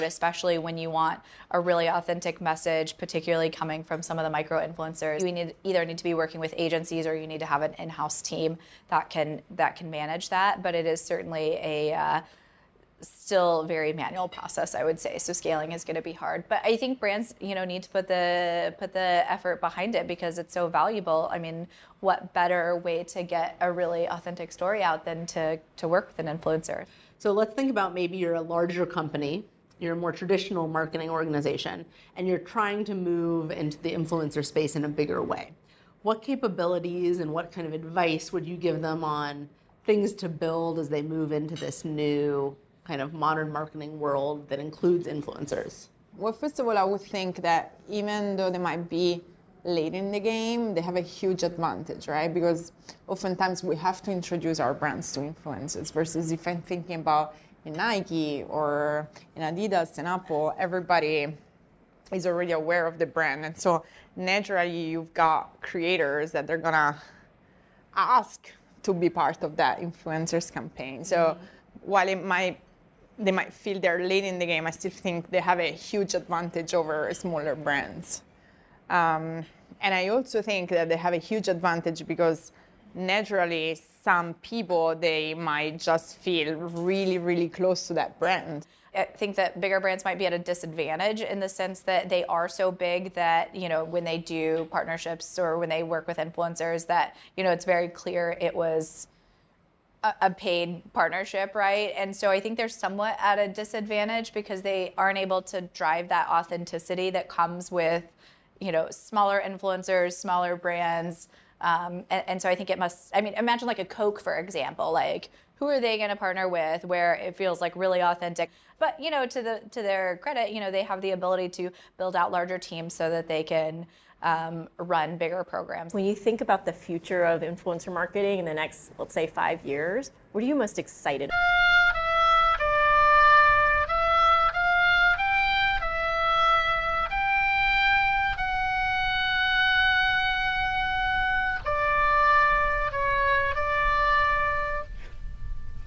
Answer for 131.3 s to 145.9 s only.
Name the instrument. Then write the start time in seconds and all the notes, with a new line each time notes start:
oboe
131.30 F5
131.93 E5
132.58 D5
133.87 E5
134.53 F5
135.17 G5
135.80 E5
137.09 G5
138.37 F#5
141.64 D5
142.91 C#5
143.55 D5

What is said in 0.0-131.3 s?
especially when you want a really authentic message, particularly coming from some of the micro influencers. You need either need to be working with agencies or you need to have an in-house team that can that can manage that. But it is certainly a uh, still very manual process i would say. So scaling is going to be hard. But i think brands you know need to put the put the effort behind it because it's so valuable. I mean what better way to get a really authentic story out than to to work with an influencer? So let's think about maybe you're a larger company you're a more traditional marketing organization and you're trying to move into the influencer space in a bigger way. What capabilities and what kind of advice would you give them on things to build as they move into this new kind of modern marketing world that includes influencers? Well, first of all, I would think that even though they might be late in the game, they have a huge advantage, right? Because oftentimes we have to introduce our brands to influencers versus if I'm thinking about in Nike or in Adidas and Apple, everybody is already aware of the brand. And so naturally you've got creators that they're gonna ask to be part of that influencers campaign. So mm-hmm. while it might they might feel they're late in the game, I still think they have a huge advantage over smaller brands. Um, and I also think that they have a huge advantage because naturally some people they might just feel really really close to that brand I think that bigger brands might be at a disadvantage in the sense that they are so big that, you know, when they do partnerships or when they work with influencers that, you know, it's very clear it was a, paid partnership, right? And so I think they're somewhat at a disadvantage because they aren't able to drive that authenticity that comes with, you know, smaller influencers, smaller brands, Um, and, and so I think it must, I mean, imagine like a Coke, for example, like who are they going to partner with where it feels like really authentic but you know to the to their credit you know they have the ability to build out larger teams so that they can um, run bigger programs. When you think about the future of influencer marketing in the next let's say five years what are you most excited